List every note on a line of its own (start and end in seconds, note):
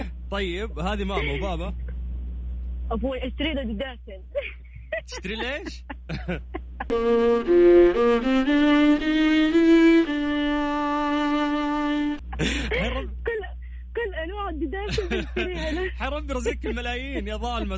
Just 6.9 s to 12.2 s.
6.90 7.43 A#3
7.47 7.95 F3
7.95 8.21 A#3
8.22 8.46 C4
8.46 8.98 D4
9.00 9.52 D#4
9.52 10.05 E4
10.06 12.17 D4